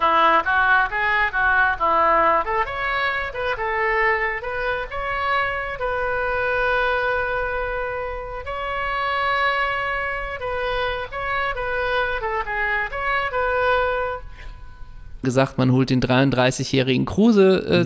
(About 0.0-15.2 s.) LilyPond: \new Staff \with { instrumentName = "oboe" } { \time 4/4 \tempo 4 = 135 e'4 fis'4 gis'4 fis'4 | e'4. a'8 cis''4. b'8 | a'2 b'4 cis''4~ | cis''4 b'2.~ |
b'2. cis''4~ | cis''2.~ cis''8 b'8~ | b'4 cis''4 b'4. a'8 | gis'4 cis''4 b'2 | }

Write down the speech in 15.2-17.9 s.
gesagt, man holt den 33-jährigen Kruse